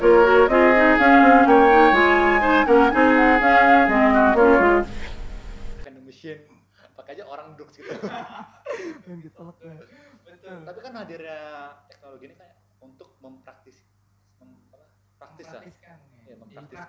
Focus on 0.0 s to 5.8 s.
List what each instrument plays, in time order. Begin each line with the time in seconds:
0.00 bassoon A#3, clarinet F4, oboe A#4, flute C#5
0.23 clarinet F#4
0.47 bassoon C4, clarinet F4, oboe G#4, flute D#5
0.76 clarinet D#4
0.98 clarinet C#4, bassoon C#4, flute F5
1.21 bassoon C4
1.45 bassoon A#3, oboe C#5, flute G5
1.70 clarinet D#4
1.92 bassoon G#3, clarinet F4, flute G#5
2.40 clarinet D#4, oboe C5
2.65 bassoon A#3, clarinet C#4, oboe A#4, flute F#5
2.90 bassoon C4, clarinet D#4, oboe G#4, flute G#5
3.16 flute F#5
3.39 bassoon C#4, clarinet C#4, flute F5
3.87 bassoon G#3, clarinet C4, flute D#5
4.13 oboe F#4
4.34 bassoon A#3, clarinet C#4, oboe F4, flute C#5
4.58 bassoon G#3, clarinet F4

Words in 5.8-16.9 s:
vending machine, pakai aja orang duduk situ. yang ditolak gue Betul. Tapi kan hadirnya teknologi ini kayak untuk mempraktis, mem, apa, praktis Mempraktiskan, ya, Jadi mempraktiskan,